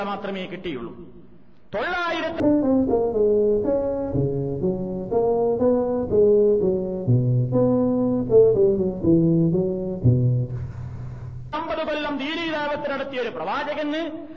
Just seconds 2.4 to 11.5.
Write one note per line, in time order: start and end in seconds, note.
2.40 2.62 D4
2.62 2.86 C4
2.89 3.13 A#3
3.13 3.62 G#3
3.64 4.13 C#4
4.13 4.61 C#3
4.61 5.10 F#3
5.11 5.58 A#3
5.58 6.08 B3
6.10 6.59 G#3
6.60 7.06 F#3
7.06 7.51 B2
7.51 8.25 B3
8.29 8.54 A3
8.54 8.77 G3
8.77 9.01 F#3
9.03 9.52 E3
9.52 10.01 F#3
10.03 10.52 B2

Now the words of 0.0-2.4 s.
മാത്രമേ കിട്ടിയുള്ളൂ. തൊള്ളായിരത്തി